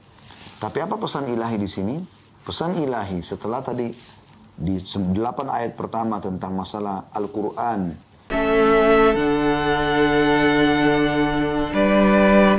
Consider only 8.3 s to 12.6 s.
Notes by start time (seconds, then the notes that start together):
8.30 A3 C#4 A4 E5
9.14 D3 D4 F#5
11.73 G3 B4 D5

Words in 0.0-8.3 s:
Tapi apa pesan ilahi di sini? Pesan ilahi setelah tadi di 8 ayat pertama tentang masalah Al-Quran.